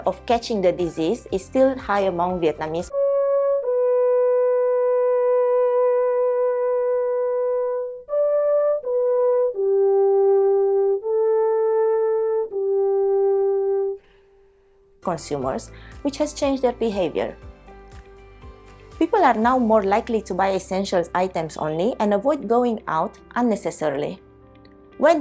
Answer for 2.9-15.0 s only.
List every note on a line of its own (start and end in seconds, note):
2.90 3.62 C#5
3.62 8.07 B4
8.08 8.82 D5
8.83 9.54 B4
9.54 11.01 G4
11.01 12.49 A4
12.51 13.99 G4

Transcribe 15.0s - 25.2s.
consumers, which has changed their behavior. People are now more likely to buy essential items only and avoid going out unnecessarily. When